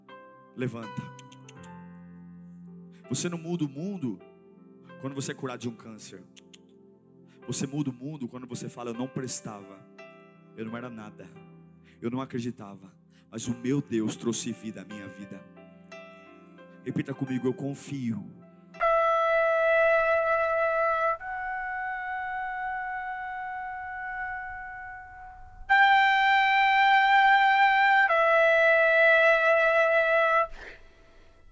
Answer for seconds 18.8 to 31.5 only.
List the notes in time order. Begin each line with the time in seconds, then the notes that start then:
18.80 E5
21.18 F#5
25.68 G5
28.08 E5